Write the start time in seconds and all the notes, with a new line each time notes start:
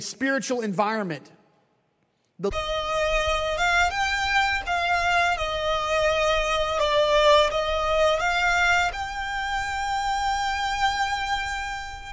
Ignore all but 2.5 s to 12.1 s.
2.52 D#5
3.57 F5
3.90 G5
4.66 F5
5.37 D#5
6.79 D5
7.50 D#5
8.19 F5
8.92 G5